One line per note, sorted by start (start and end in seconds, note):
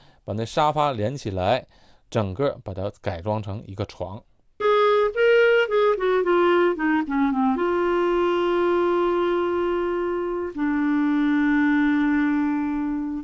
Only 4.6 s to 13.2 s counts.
4.60 5.10 G#4
5.14 5.68 A#4
5.68 5.95 G#4
5.97 6.23 F#4
6.23 6.75 F4
6.75 7.02 D#4
7.07 7.31 C#4
7.31 7.56 C4
7.56 10.53 F4
10.55 13.24 D4